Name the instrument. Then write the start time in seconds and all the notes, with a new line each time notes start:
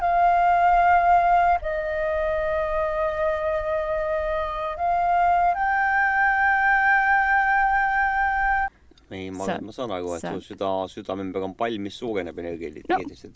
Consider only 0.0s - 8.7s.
flute
0.00 F5
1.61 D#5
4.77 F5
5.54 G5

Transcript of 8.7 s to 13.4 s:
ei, ma, ma saan aru, et sa- su süda, südame ümber on pall, mis suureneb no energeetiliselt.